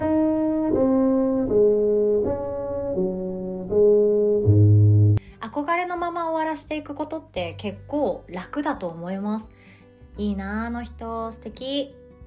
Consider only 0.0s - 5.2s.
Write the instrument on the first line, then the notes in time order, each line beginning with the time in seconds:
tuba
0.00 D#4
0.74 C4
1.48 G#3
2.25 C#4
2.95 F#3
3.70 G#3
4.44 G#2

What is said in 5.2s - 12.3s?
憧れのまま終わらしていくことって結構楽だと思います。いいなあの人素敵。